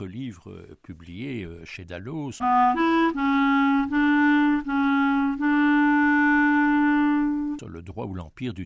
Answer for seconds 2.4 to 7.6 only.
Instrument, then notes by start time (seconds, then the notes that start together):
clarinet
2.40 B3
2.75 E4
3.14 C#4
3.88 D4
4.64 C#4
5.37 D4